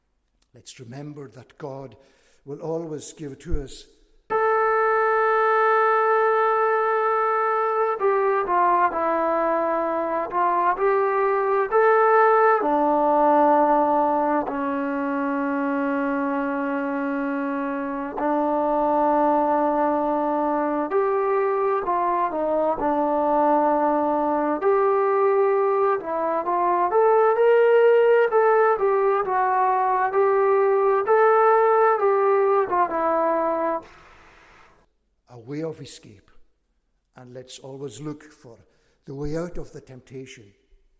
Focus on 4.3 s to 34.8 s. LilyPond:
\new Staff \with { instrumentName = "trombone" } { \time 4/4 \tempo 4 = 65 a'1 | g'8 f'8 e'4. f'8 g'4 | a'4 d'2 cis'4~ | cis'2. d'4~ |
d'2 g'4 f'8 dis'8 | d'2 g'4. e'8 | f'8 a'8 ais'4 a'8 g'8 fis'4 | g'4 a'4 g'8. f'16 e'4 | }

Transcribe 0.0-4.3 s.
Let's remember that God will always give to us